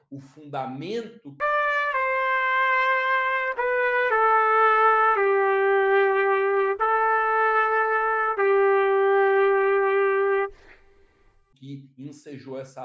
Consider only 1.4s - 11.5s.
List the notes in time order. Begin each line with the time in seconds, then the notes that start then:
1.40 D5
1.93 C5
3.57 B4
4.10 A4
5.16 G4
6.79 A4
8.37 G4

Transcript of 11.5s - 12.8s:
que ensejou essa